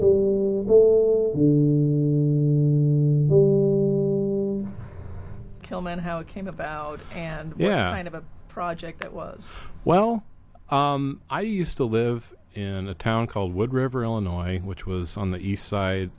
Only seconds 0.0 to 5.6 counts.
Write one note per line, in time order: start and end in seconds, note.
0.00 0.66 G3
0.68 1.34 A3
1.34 3.29 D3
3.29 4.61 G3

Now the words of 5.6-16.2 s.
Killmen, how it came about, and what Yeah. kind of a project that was? Well, um, I used to live in a town called Wood River, Illinois, which was on the east side